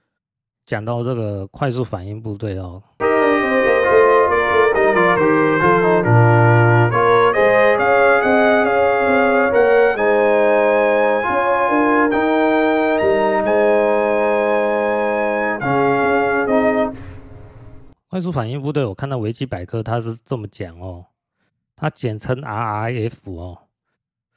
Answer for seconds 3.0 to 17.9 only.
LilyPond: <<
  \new Staff \with { instrumentName = "trumpet" } { \time 4/4 \tempo 4 = 138 dis''2. d''4 | dis''8 d''8 c''2 ais'4~ | ais'4 cis''4 dis''4 f''4 | fis''4 f''2 fis''4 |
gis''1~ | gis''4 g''2 ais''4 | gis''1~ | gis''4 f''2 dis''4 | }
  \new Staff \with { instrumentName = "horn" } { \time 4/4 ais'4 c''2 ais'4~ | ais'2 a'4 f'4~ | f'4 ais'4 c''4 cis''4 | dis''4 cis''2. |
c''2. cis''4 | ais'1 | c''1~ | c''4 gis'2. | }
  \new Staff \with { instrumentName = "trombone" } { \time 4/4 g'2 f'2 | dis'8 f'8 g'4 f'8 dis'8 d'4~ | d'4 f'4 gis'2~ | gis'2. ais'4 |
dis'2. f'4~ | f'4 dis'2.~ | dis'1~ | dis'4 cis'2 dis'4 | }
  \new Staff \with { instrumentName = "tuba" } { \time 4/4 dis'8 d'8 c'8 ais8 a4 ais8 a8 | g8 f8 dis4 f4 ais,4~ | ais,4 ais4 gis4 cis'4 | c'4 cis'4 c'4 ais4 |
gis2. cis'4 | d'4 dis'2 g4 | gis1~ | gis4 cis4 cis'4 c'4 | }
>>